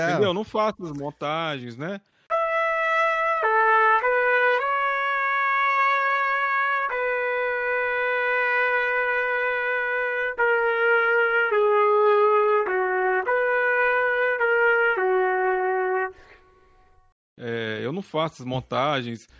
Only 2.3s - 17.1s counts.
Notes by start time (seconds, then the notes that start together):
2.30 E5
3.43 A4
4.02 B4
4.59 C#5
6.90 B4
10.38 A#4
11.51 G#4
12.67 F#4
13.26 B4
14.39 A#4
14.97 F#4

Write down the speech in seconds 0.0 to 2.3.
É. entendeu? Eu não faço as montagens, né?